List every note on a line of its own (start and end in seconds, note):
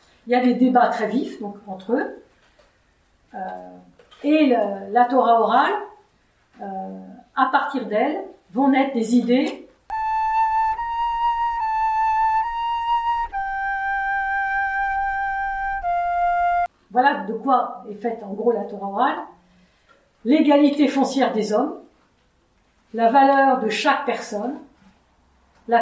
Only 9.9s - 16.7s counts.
9.90 10.75 A5
10.76 11.59 A#5
11.59 12.42 A5
12.42 13.27 A#5
13.31 15.82 G5
15.82 16.66 F5